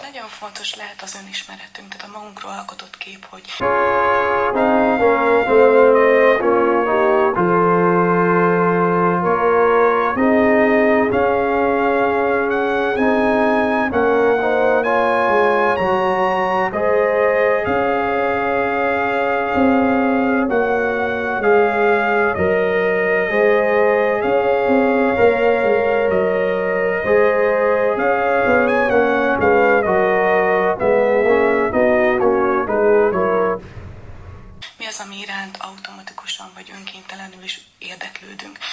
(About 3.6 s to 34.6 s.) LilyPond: <<
  \new Staff \with { instrumentName = "trumpet" } { \time 4/4 \tempo 4 = 64 cis''4 f''4. dis''8 cis''4 | c''2 cis''4 dis''4 | f''4. fis''8 gis''4 fis''4 | gis''4 ais''4 dis''4 f''4~ |
f''2 fis''4 f''4 | dis''2 f''2 | dis''2 f''8. gis''16 fis''8 f''8 | dis''4 e''4 dis''8 cis''8 b'8 cis''8 | }
  \new Staff \with { instrumentName = "horn" } { \time 4/4 gis'4. ais'8 c''4 f'8 g'8 | a'2 ais'4 gis'4~ | gis'2. ais'8 c''8 | cis''2 c''4 cis''4~ |
cis''1~ | cis''4 c''4 cis''2~ | cis''4 c''4 cis''4. b'8 | ais'4 gis'4 fis'4 gis'8 ais'8 | }
  \new Staff \with { instrumentName = "trombone" } { \time 4/4 f'4 dis'8 cis'8 c'4 cis'8 dis'8 | f'2. dis'4 | cis'2 dis'4 cis'8 dis'8 | f'4 fis'4 gis'2~ |
gis'2 fis'4 gis'4 | ais'4 gis'2 ais'4~ | ais'4 gis'2 cis'4 | fis'4 b8 cis'8 dis'8 cis'8 dis'8 e'8 | }
  \new Staff \with { instrumentName = "tuba" } { \time 4/4 cis'4 c'8 ais8 a4 ais4 | f2 ais4 c'4 | cis'2 c'4 ais4~ | ais8 gis8 fis4 gis4 cis'4~ |
cis'4 c'4 ais4 gis4 | fis4 gis4 cis'8 c'8 ais8 gis8 | fis4 gis4 cis'8 b8 ais8 gis8 | fis4 gis8 ais8 b8 ais8 gis8 fis8 | }
>>